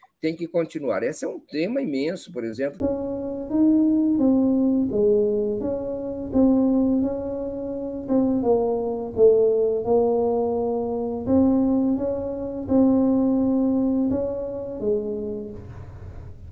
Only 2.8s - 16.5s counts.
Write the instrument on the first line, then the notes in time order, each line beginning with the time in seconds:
tuba
2.80 C#4
3.50 D#4
4.18 C4
4.91 G#3
5.60 C#4
6.33 C4
7.02 C#4
8.08 C4
8.42 A#3
9.16 A3
9.84 A#3
11.26 C4
11.97 C#4
12.68 C4
14.10 C#4
14.80 G#3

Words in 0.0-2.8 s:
tem que continuar. Esse é um tema imenso, por exemplo,